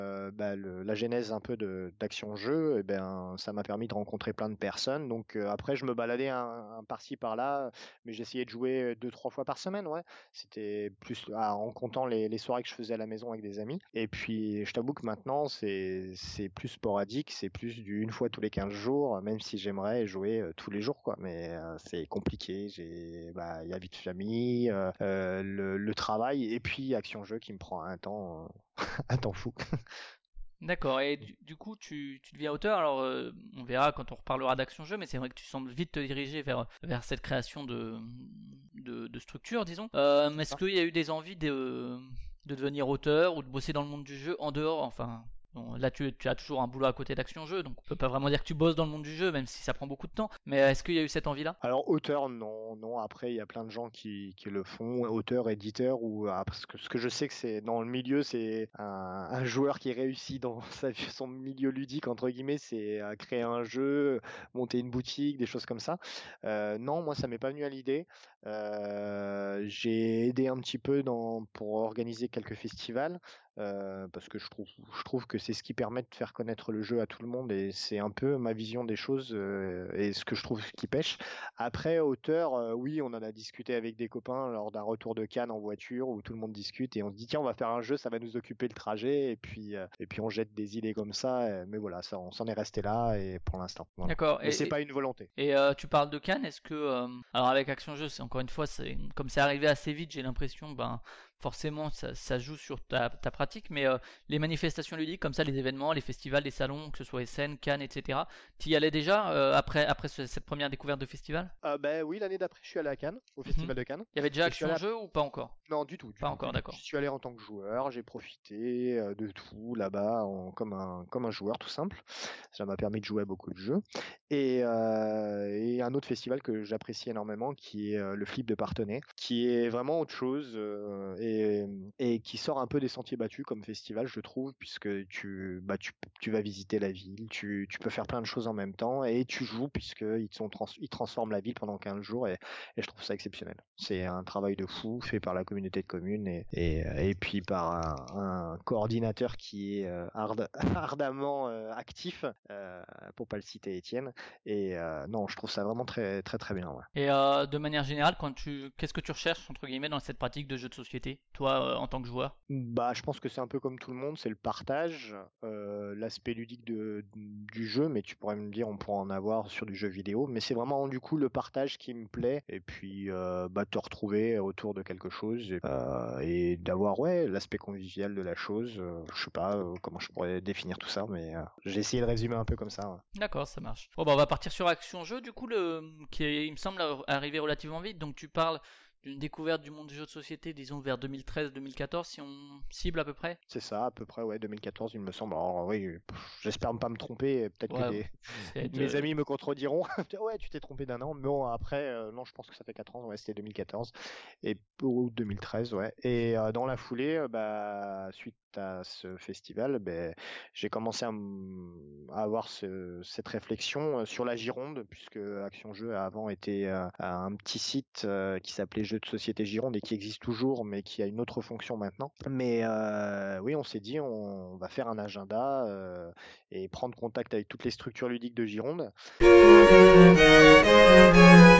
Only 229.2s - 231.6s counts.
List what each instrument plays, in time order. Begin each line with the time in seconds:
229.21 cello A#3, viola F4, violin A#4 C#5
229.41 cello G#3
229.66 cello F#3, viola F#4
229.92 cello F3
230.14 cello D#3, viola A#4, violin D#5 F#5
230.40 violin C#5
230.62 cello G#3, viola G#4, violin C5 D#5
230.86 cello F#3
231.09 cello F3, violin C#5 G#5
231.36 violin B4